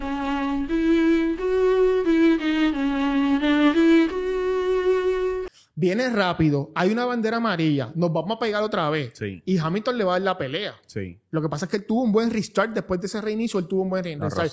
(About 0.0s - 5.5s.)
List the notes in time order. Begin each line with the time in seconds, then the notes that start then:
0.00 C#4
0.68 E4
1.38 F#4
2.04 E4
2.39 D#4
2.72 C#4
3.40 D4
3.73 E4
4.09 F#4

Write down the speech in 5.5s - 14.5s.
viene rápido, hay una bandera amarilla, nos vamos a pegar otra vez. Sí. Y Hamilton le va a dar la pelea. Sí. Lo que pasa es que él tuvo un buen restart después de ese reinicio, él tuvo un buen restart.